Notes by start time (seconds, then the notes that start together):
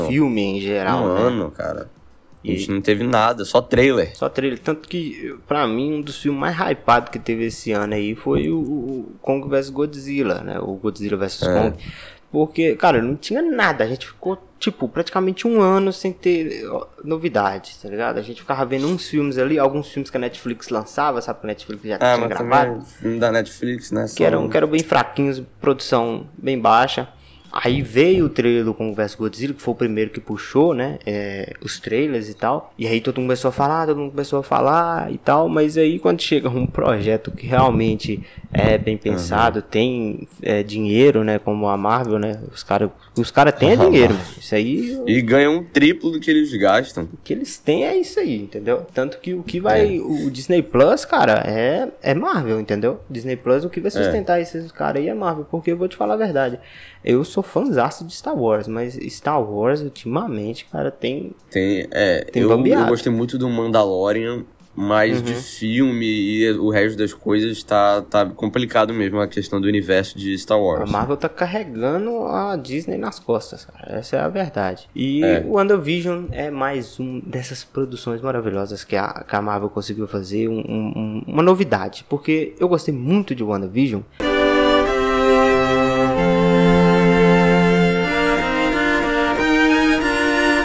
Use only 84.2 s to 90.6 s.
84.20 B3 D4 G4 D5
84.85 C4 E5
85.51 C3
86.14 F3 A4 F5
88.04 A#3 D4 A#4
88.40 C4 D#4
88.72 D4 F4
89.03 A#3 D4
89.35 D#4 G5
89.68 G#5
90.00 D4 F4 A#5